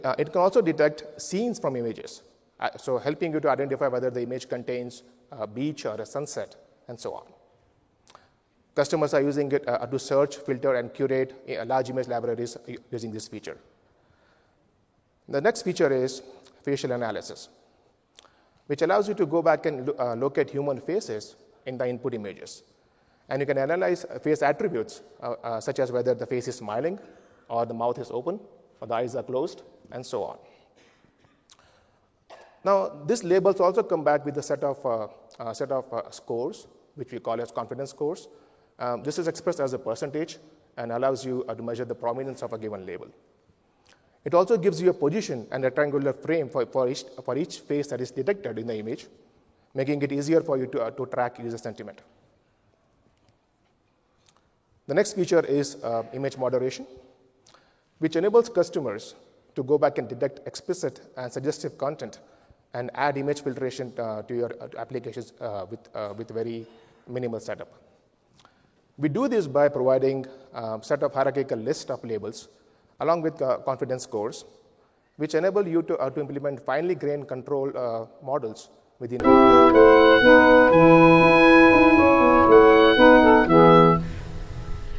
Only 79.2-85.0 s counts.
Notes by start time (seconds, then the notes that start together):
79.20 C4 E4 G4 E5
79.49 B3
79.72 A3 C5 F#5
80.21 B3 D#4 B4
80.70 E3 E4 G#5
81.20 E4
81.72 D#4
81.95 C#4 C#5
82.20 B3
82.47 A3 F#5
82.96 B3 D#4 B4
83.20 A4
83.46 E3 B3 G#4 E5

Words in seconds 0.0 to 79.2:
uh, it can also detect scenes from images, uh, so helping you to identify whether the image contains a beach or a sunset, and so on. Customers are using it uh, to search, filter, and curate large image libraries using this feature. The next feature is facial analysis, which allows you to go back and uh, locate human faces in the input images. And you can analyze face attributes, uh, uh, such as whether the face is smiling, or the mouth is open, or the eyes are closed, and so on. Now, these labels also come back with a set of, uh, set of uh, scores, which we call as confidence scores. Um, this is expressed as a percentage and allows you uh, to measure the prominence of a given label. It also gives you a position and a triangular frame for, for, each, for each face that is detected in the image, making it easier for you to, uh, to track user sentiment. The next feature is uh, image moderation, which enables customers to go back and detect explicit and suggestive content and add image filtration uh, to your uh, applications uh, with, uh, with very minimal setup. We do this by providing a set of hierarchical list of labels along with uh, confidence scores, which enable you to, uh, to implement finely grained control uh, models within